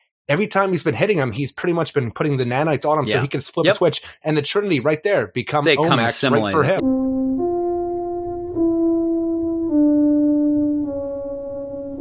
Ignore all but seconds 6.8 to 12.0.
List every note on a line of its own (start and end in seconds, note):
6.80 7.38 C4
7.38 8.53 F4
8.54 9.68 E4
9.68 10.83 D4
10.83 11.98 C#4